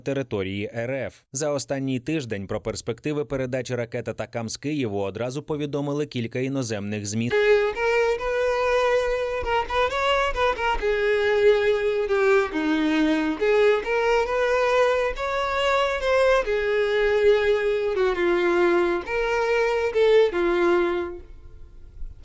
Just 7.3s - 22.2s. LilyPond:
\new Staff \with { instrumentName = "violin" } { \time 4/4 \tempo 4 = 138 gis'4 ais'4 b'2~ | b'4 ais'8 b'8 cis''4 b'8 ais'8 | gis'2. g'4 | dis'2 gis'4 ais'4 |
b'2 cis''2 | c''4 gis'2.~ | gis'8 fis'8 f'2 ais'4~ | ais'4 a'4 f'2 | }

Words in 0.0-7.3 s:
території РФ. За останній тиждень про перспективи передачі ракет атакам з Києву одразу повідомили кілька іноземних змі